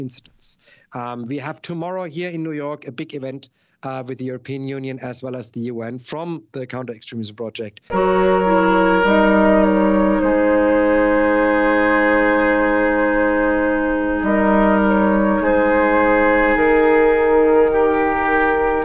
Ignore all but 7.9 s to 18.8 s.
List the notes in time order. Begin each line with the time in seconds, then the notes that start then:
7.90 F#3 F#4 A#4 C#5
8.44 E4
9.03 G3 D#4 D#5
9.63 C#5
10.20 G#3 G#4 C5
14.22 G3 A#4 D#5
14.87 C#5
15.40 G#3 G#4 C5
16.56 D#3 A#4
17.71 G4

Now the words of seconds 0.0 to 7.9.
incidents. Um, we have tomorrow here in New York a big event uh, with the European Union as well as the UN from the Counter Extremism Project,